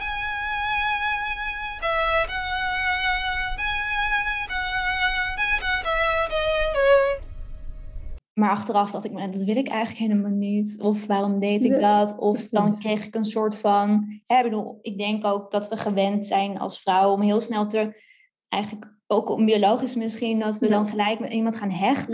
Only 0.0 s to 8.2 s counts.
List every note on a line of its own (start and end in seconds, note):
0.00 1.79 G#5
1.82 2.26 E5
2.28 3.57 F#5
3.57 4.47 G#5
4.49 5.37 F#5
5.37 5.59 G#5
5.61 5.83 F#5
5.84 6.29 E5
6.29 6.74 D#5
6.74 7.18 C#5